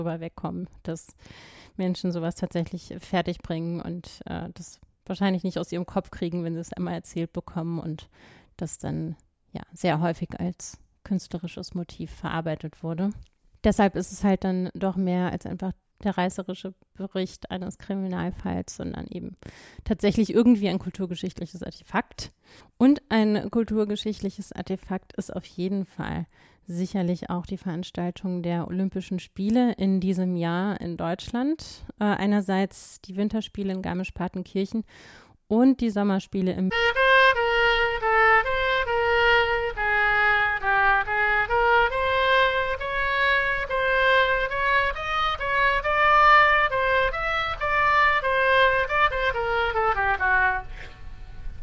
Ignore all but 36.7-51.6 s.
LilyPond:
\new Staff \with { instrumentName = "oboe" } { \time 4/4 \tempo 4 = 138 ais'8 c''4 ais'4. a'4 | c''4 ais'2 gis'4~ | gis'4 g'4 gis'4 ais'4 | c''2 cis''2 |
c''2 cis''4 dis''4 | cis''4 d''2 c''4 | e''4 d''4. c''4. | d''8 c''8 ais'4 a'8 g'8 fis'4 | }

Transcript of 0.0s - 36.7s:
drüber wegkommen, dass Menschen sowas tatsächlich fertig bringen und äh, das wahrscheinlich nicht aus ihrem Kopf kriegen, wenn sie es einmal erzählt bekommen und das dann ja sehr häufig als künstlerisches Motiv verarbeitet wurde. Deshalb ist es halt dann doch mehr als einfach der reißerische Bericht eines Kriminalfalls, sondern eben tatsächlich irgendwie ein kulturgeschichtliches Artefakt. Und ein kulturgeschichtliches Artefakt ist auf jeden Fall sicherlich auch die Veranstaltung der Olympischen Spiele in diesem Jahr in Deutschland. Äh, einerseits die Winterspiele in Garmisch-Partenkirchen und die Sommerspiele in